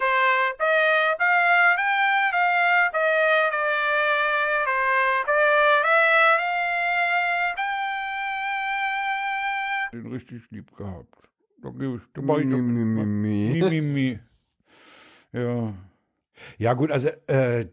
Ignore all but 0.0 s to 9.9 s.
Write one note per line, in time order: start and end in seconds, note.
0.00 0.56 C5
0.59 1.18 D#5
1.19 1.77 F5
1.77 2.32 G5
2.32 2.90 F5
2.93 3.50 D#5
3.50 4.65 D5
4.65 5.24 C5
5.26 5.83 D5
5.83 6.38 E5
6.38 7.54 F5
7.56 9.89 G5